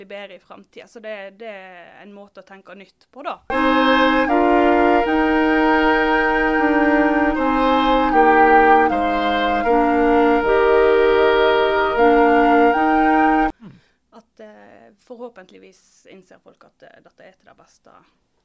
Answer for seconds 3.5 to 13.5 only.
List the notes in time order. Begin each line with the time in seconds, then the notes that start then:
3.50 C4 D#4 C5 G#5
4.26 D4 F4 A#4 F5
5.03 D#4 G5
6.58 D4
7.35 C4 C5 G#5
8.12 A#3 G4 G5
8.89 G#3 C5 F5
9.63 A#3 D4 A#4
10.41 D#3 G4 D#5
11.95 A#3 D4 F5
12.72 D#4 G5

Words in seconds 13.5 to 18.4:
Mm. At eh, forhåpentligvis innser folk at uh, dette er til det beste